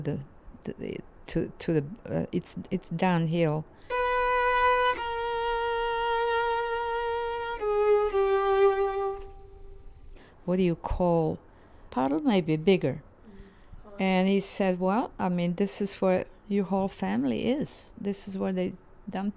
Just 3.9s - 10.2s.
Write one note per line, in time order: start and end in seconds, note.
3.90 4.95 B4
4.97 7.58 A#4
7.58 8.11 G#4
8.11 9.16 G4